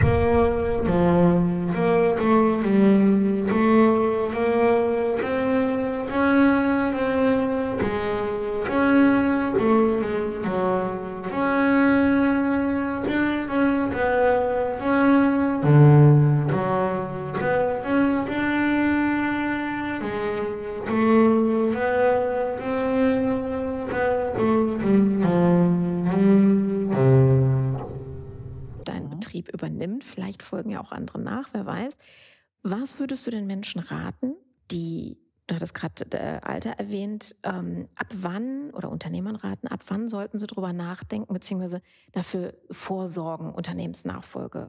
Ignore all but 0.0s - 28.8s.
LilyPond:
\new Staff \with { instrumentName = "double bass" } { \time 4/4 \tempo 4 = 69 ais4 f4 ais8 a8 g4 | a4 ais4 c'4 cis'4 | c'4 gis4 cis'4 a8 gis8 | fis4 cis'2 d'8 cis'8 |
b4 cis'4 d4 fis4 | b8 cis'8 d'2 gis4 | a4 b4 c'4. b8 | a8 g8 f4 g4 c4 | }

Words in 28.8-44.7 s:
deinen Betrieb übernimmt. Vielleicht folgen ja auch andere nach, wer weiß. Was würdest du den Menschen raten, die du hattest gerade äh, Alter erwähnt, ähm, ab wann oder Unternehmern raten, ab wann sollten sie darüber nachdenken, beziehungsweise dafür vorsorgen, Unternehmensnachfolge?